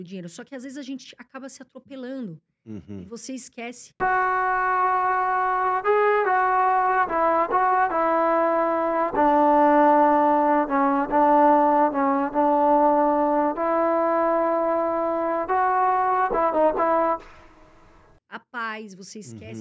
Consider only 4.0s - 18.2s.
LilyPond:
\new Staff \with { instrumentName = "trombone" } { \time 4/4 \tempo 4 = 146 fis'1~ | fis'8 gis'4 fis'2 e'8~ | e'8 fis'4 e'2~ e'8~ | e'8 d'2.~ d'8~ |
d'16 cis'4 d'2 cis'8.~ | cis'16 d'2. e'8.~ | e'1 | fis'2 e'8 dis'8 e'4 | }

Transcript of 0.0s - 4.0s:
dinheiro. Só que às vezes a gente acaba se atropelando e Uhum. você esquece